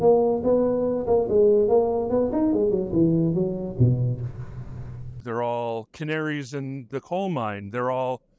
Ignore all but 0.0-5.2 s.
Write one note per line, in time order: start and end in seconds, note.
0.00 0.42 A#3
0.43 1.05 B3
1.06 1.27 A#3
1.28 1.68 G#3
1.68 2.09 A#3
2.09 2.30 B3
2.32 2.53 D#4
2.53 2.70 G#3
2.70 2.91 F#3
2.92 3.34 E3
3.34 3.75 F#3
3.78 4.20 B2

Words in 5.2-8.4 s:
They're all canaries in the coal mine. They're all